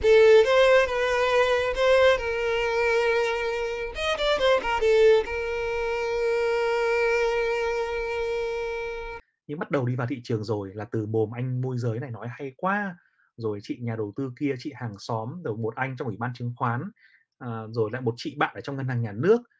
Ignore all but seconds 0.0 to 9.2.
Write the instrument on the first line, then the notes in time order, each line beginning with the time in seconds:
violin
0.02 A4
0.44 C5
0.86 B4
1.75 C5
2.17 A#4
3.95 D#5
4.17 D5
4.38 C5
4.62 A#4
4.80 A4
5.25 A#4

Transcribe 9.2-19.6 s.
Nhưng bắt đầu đi vào thị trường rồi là từ mồm anh môi giới này nói hay quá. Rồi chị nhà đầu tư kia chị hàng xóm rồi một anh trong ủy ban chứng khoán à, rồi lại một chị bạn ở trong ngân hàng nhà nước